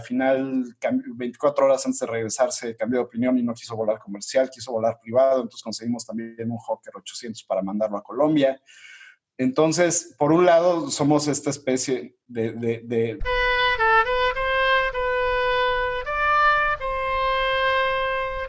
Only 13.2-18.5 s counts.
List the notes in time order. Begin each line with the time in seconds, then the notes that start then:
13.24 B4
13.77 A4
14.04 B4
14.35 C5
14.93 B4
16.05 D5
16.79 C5